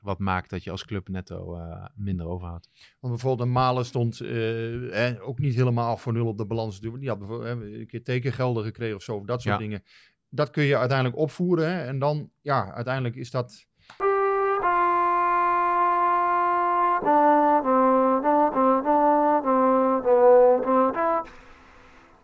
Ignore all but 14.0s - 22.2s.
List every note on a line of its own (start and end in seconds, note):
14.00 14.60 G4
14.62 17.02 F4
17.04 17.62 D4
17.62 18.22 C4
18.22 18.52 D4
18.53 18.83 C4
18.83 19.42 D4
19.42 20.02 C4
20.02 20.62 B3
20.63 20.93 C4
20.94 21.24 E4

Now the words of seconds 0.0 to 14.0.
Wat maakt dat je als club netto eh, minder overhoudt. Want bijvoorbeeld een Malen stond eh, ook niet helemaal voor nul op de balans. Die had bijvoorbeeld een keer tekengelden gekregen of zo, of dat soort Ja. dingen. Dat kun je uiteindelijk opvoeren. Hè, en dan, ja, uiteindelijk is dat...